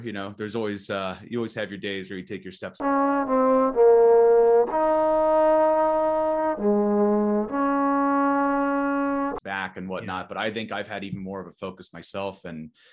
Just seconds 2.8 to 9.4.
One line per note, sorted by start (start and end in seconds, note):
2.80 3.26 C#4
3.26 3.72 C4
3.72 4.66 A#3
4.71 6.57 D#4
6.57 7.48 G#3
7.48 9.36 C#4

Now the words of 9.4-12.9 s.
back and whatnot. Yeah. But I think I've had even more of a focus myself, and